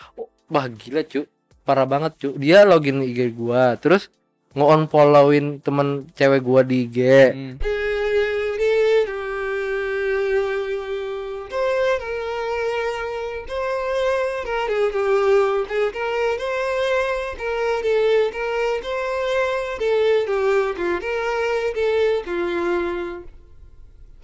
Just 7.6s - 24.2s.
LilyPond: \new Staff \with { instrumentName = "violin" } { \time 4/4 \tempo 4 = 123 gis'2 a'4 g'4~ | g'1 | c''4 ais'2. | c''2 ais'8 gis'8 g'4~ |
g'8 gis'8 ais'4 c''2 | ais'4 a'4 ais'4 c''4~ | c''4 a'4 g'4 f'8 ais'8~ | ais'4 a'4 f'2 | }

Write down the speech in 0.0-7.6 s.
oh, wah gila cu parah banget cu dia login IG gua terus nge-on followin temen cewek gua di IG Hmm.